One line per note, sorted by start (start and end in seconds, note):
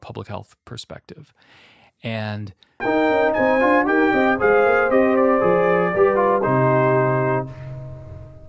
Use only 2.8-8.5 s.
2.80 3.10 D#4
2.80 3.60 D#4
2.80 3.35 A#4
2.80 3.32 G5
3.10 3.36 C#4
3.33 3.62 C4
3.33 3.87 C5
3.33 3.85 G#5
3.60 3.86 D4
3.60 3.85 F4
3.85 4.12 D#4
3.85 4.36 G4
3.85 4.11 A#4
3.85 4.38 G5
4.11 4.39 C4
4.11 4.37 D#5
4.38 4.65 G#3
4.38 4.90 G#4
4.38 5.93 C5
4.38 4.90 F5
4.65 4.89 A#3
4.89 5.41 C4
4.89 5.40 G4
4.89 5.16 D#5
5.16 6.42 D5
5.40 5.94 F3
5.40 5.92 G#4
5.94 6.45 G3
5.94 6.15 G4
5.94 6.45 B4
6.15 6.41 F4
6.42 7.49 C3
6.42 7.46 D#4
6.42 7.49 G4
6.42 7.45 C5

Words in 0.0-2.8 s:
public health perspective. And